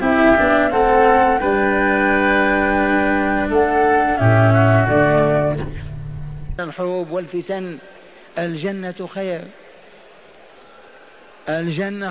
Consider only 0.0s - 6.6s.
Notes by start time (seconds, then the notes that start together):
0.00 C4 E4 G4 E5
0.36 B3 D4
0.70 A3 C4 A4 F#5
1.38 G3 D4 B4 G5
3.49 A3 A4 F#5
4.17 A2 C#4 G4 E5
4.53 F#4
4.87 D3 A3 D5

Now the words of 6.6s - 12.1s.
الحروب والفتن. الجنة خير. الجنة